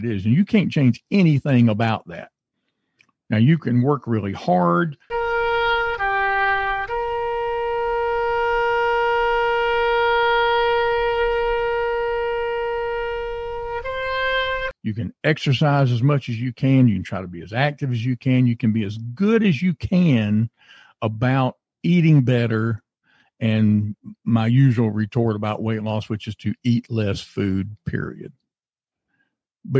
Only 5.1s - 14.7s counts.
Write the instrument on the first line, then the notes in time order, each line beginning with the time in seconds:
oboe
5.10 A#4
5.98 G4
6.88 A#4
13.84 C5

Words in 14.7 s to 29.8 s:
you can exercise as much as you can, you can try to be as active as you can, you can be as good as you can about eating better and my usual retort about weight loss which is to eat less food period but